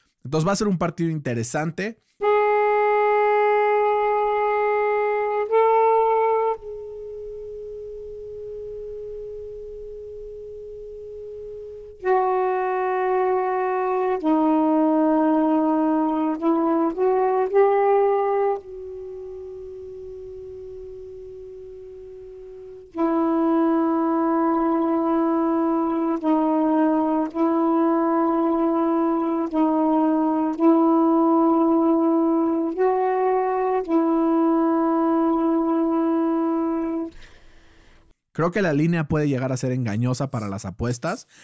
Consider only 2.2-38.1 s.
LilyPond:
\new Staff \with { instrumentName = "saxophone" } { \time 4/4 \tempo 4 = 55 gis'2. a'4 | gis'1~ | gis'4 fis'2 dis'4~ | dis'4 e'8 fis'8 g'4 fis'4~ |
fis'2. e'4~ | e'2 dis'4 e'4~ | e'4 dis'4 e'2 | fis'4 e'2. | }